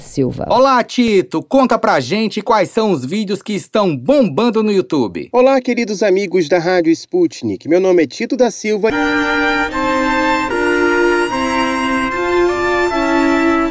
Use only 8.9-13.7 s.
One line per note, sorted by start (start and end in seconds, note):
8.90 9.69 D4
8.90 9.68 D4
8.90 9.71 A#4
8.90 9.70 G5
9.68 10.49 C4
9.68 10.48 D#4
9.68 10.50 C5
9.68 10.50 A5
10.50 11.31 D4
10.50 11.29 F4
10.50 11.30 A#4
10.50 12.10 A#5
11.29 12.09 C4
11.29 12.10 E4
11.29 12.48 C5
12.10 12.90 F4
12.10 12.91 F4
12.10 13.71 A5
12.48 12.88 D5
12.89 13.70 C#4
12.89 13.71 E4
12.89 13.69 E5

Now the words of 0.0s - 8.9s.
Silva. Olá, Tito! Conta pra gente quais são os vídeos que estão bombando no YouTube. Olá, queridos amigos da Rádio Sputnik. Meu nome é Tito da Silva